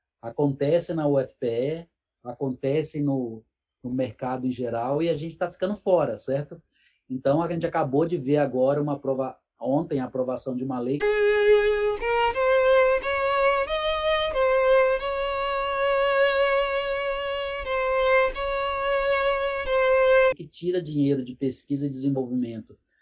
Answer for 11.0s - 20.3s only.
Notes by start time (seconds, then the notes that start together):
11.00 G#4
12.00 A#4
12.33 C5
13.02 C#5
13.67 D#5
14.33 C5
14.99 C#5
17.64 C5
18.34 C#5
19.66 C5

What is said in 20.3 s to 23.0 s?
que tira dinheiro de pesquisa e desenvolvimento